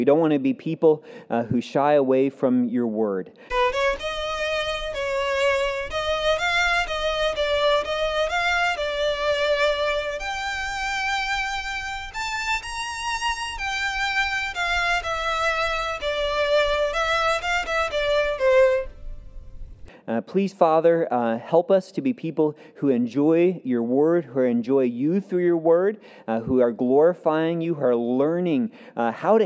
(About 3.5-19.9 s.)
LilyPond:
\new Staff \with { instrumentName = "violin" } { \time 4/4 \tempo 4 = 125 b'8 cis''8 dis''2 cis''4~ | cis''4 dis''4 f''4 dis''4 | d''4 dis''4 f''4 d''4~ | d''2 g''2~ |
g''2 a''4 ais''4~ | ais''4 g''2 f''4 | e''2 d''2 | e''4 f''8 e''8 d''4 c''4 | }